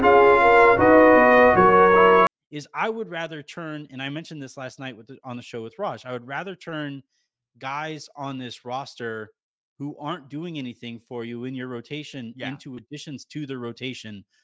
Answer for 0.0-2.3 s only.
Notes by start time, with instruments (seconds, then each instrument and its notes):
0.00 tuba C#4, trombone F4, horn G#4, trumpet F5
0.41 horn A#4
0.77 tuba D#4, trombone F#4, horn B4, trumpet D#5
1.15 tuba B3
1.55 tuba F#3, horn A#4, trumpet C#5
1.94 trombone E4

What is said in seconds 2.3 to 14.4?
is I would rather turn, and I mentioned this last night with the, on the show with Raj. I would rather turn guys on this roster who aren't doing anything for you in your rotation Yeah. into additions to the rotation